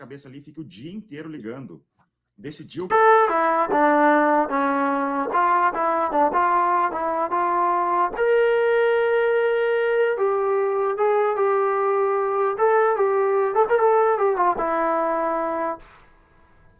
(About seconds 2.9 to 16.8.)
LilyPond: \new Staff \with { instrumentName = "trombone" } { \time 4/4 \tempo 4 = 149 a'4 e'4 d'2 | cis'2 f'4 e'4 | d'8 f'4. e'4 f'4~ | f'4 ais'2.~ |
ais'2 g'2 | gis'4 g'2. | a'4 g'4. a'16 ais'16 a'4 | g'8 f'8 e'2. | }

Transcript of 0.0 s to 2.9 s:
cabeça ali e fique o dia inteiro ligando. Decidiu